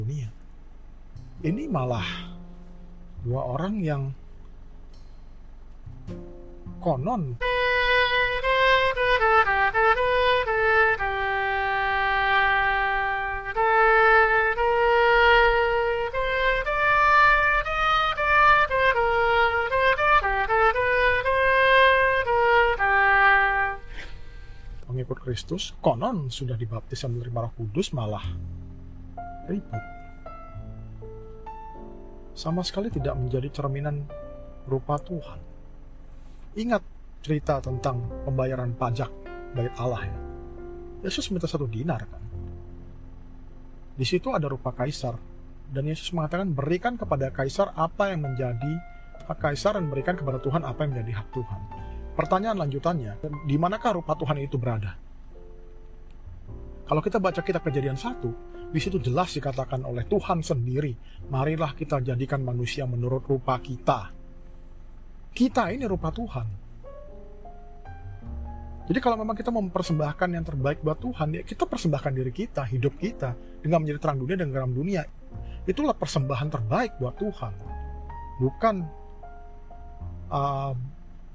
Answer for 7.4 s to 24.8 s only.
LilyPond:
\new Staff \with { instrumentName = "oboe" } { \time 4/4 \tempo 4 = 117 b'2 c''4 b'8 a'8 | g'8 a'8 b'4 a'4 g'4~ | g'1 | a'2 ais'2~ |
ais'4 c''4 d''2 | dis''4 d''4 c''8 ais'4. | c''8 d''8 g'8 a'8 b'4 c''4~ | c''4 ais'4 g'2 | }